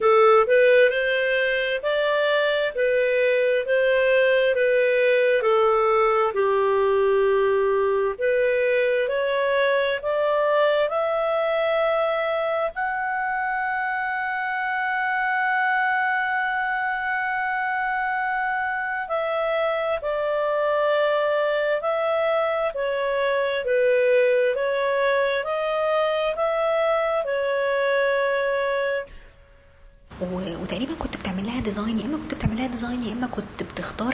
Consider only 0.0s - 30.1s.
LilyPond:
\new Staff \with { instrumentName = "clarinet" } { \time 4/4 \tempo 4 = 66 a'8 b'8 c''4 d''4 b'4 | c''4 b'4 a'4 g'4~ | g'4 b'4 cis''4 d''4 | e''2 fis''2~ |
fis''1~ | fis''4 e''4 d''2 | e''4 cis''4 b'4 cis''4 | dis''4 e''4 cis''2 | }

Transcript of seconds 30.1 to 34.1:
وتقريبا كنت بتعمل لها design يا إما كنت بتعمل لها design يا إما كنت بتختار